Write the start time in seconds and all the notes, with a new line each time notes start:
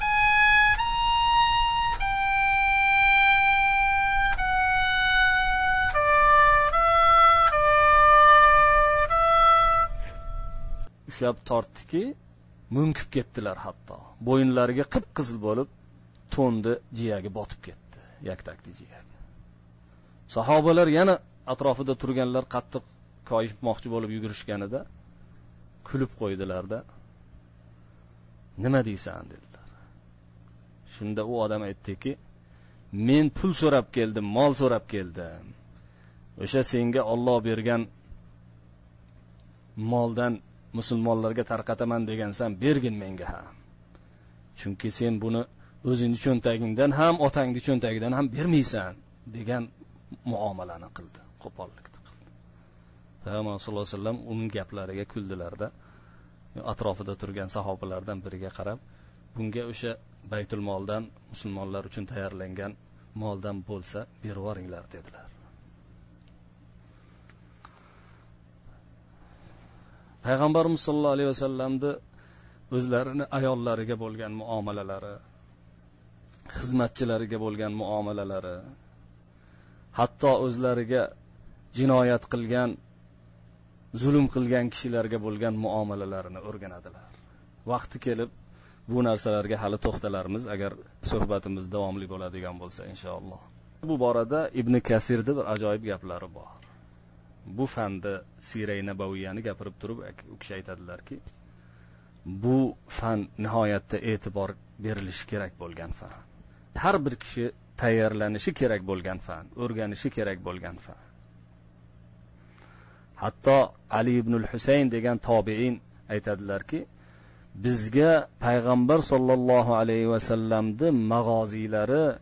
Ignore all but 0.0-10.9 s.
0.00 G#5
0.78 A#5
2.00 G5
4.37 F#5
5.94 D5
6.71 E5
7.50 D5
9.09 E5